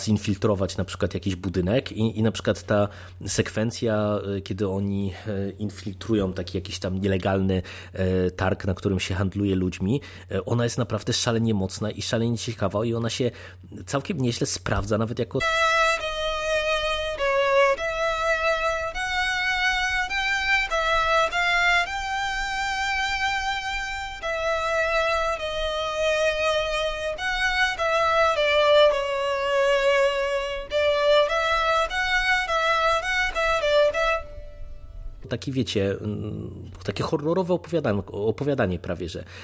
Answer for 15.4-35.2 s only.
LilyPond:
\new Staff \with { instrumentName = "violin" } { \time 4/4 \tempo 4 = 102 e''4 dis''2 cis''4 | e''2 fis''2 | g''4 e''4 f''4 g''4~ | g''2. e''4~ |
e''4 dis''2. | fis''4 e''4 d''4 cis''4~ | cis''2 d''4 e''4 | fis''4 e''4 fis''8 e''8 d''8 e''8 | }